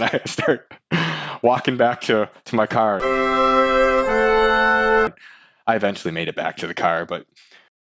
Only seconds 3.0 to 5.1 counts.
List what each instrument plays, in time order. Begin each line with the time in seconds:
3.00 bassoon C4, trombone G4, violin C5, oboe E5
4.05 bassoon A3, trombone A4, oboe F#5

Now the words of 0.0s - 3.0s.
And I start walking back to, to my car.